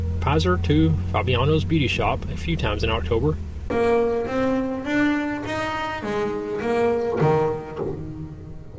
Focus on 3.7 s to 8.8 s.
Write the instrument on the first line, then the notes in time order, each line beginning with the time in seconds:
double bass
3.70 A#3
4.26 C4
4.84 D4
5.46 D#4
6.02 G#3
6.61 A#3
7.20 D#3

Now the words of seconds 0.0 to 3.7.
Pizer to Fabiano's beauty shop a few times in October